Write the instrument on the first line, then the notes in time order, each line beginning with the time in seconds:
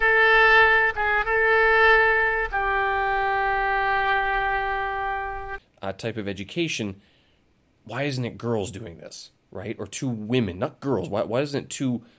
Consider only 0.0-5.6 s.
oboe
0.00 A4
0.95 G#4
1.25 A4
2.51 G4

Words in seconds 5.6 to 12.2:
uh, type of education. Why isn't it girls doing this, right? Or two women, not girls. Why, why isn't two